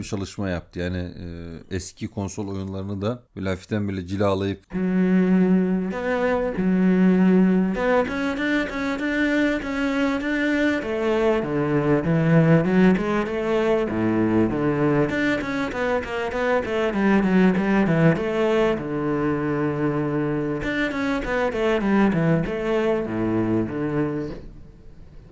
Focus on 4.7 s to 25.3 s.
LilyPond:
\new Staff \with { instrumentName = "cello" } { \time 4/4 \tempo 4 = 98 fis2 b4 fis4~ | fis4 b8 cis'8 d'8 cis'8 d'4 | cis'4 d'4 a4 d4 | e4 fis8 gis8 a4 a,4 |
d4 d'8 cis'8 b8 ais8 b8 a8 | g8 fis8 g8 e8 a4 d4~ | d2 d'8 cis'8 b8 a8 | g8 e8 a4 a,4 d4 | }